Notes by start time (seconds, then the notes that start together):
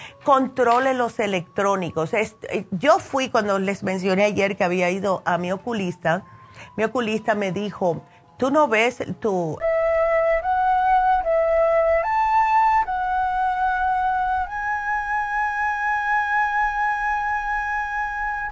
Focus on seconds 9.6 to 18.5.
9.60 E5
10.42 F#5
11.23 E5
12.03 A5
12.85 F#5
14.46 G#5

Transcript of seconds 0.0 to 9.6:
controle los electrónicos. Eh, yo fui cuando les mencioné ayer que había ido a mi oculista, mi oculista me dijo, tú no ves tu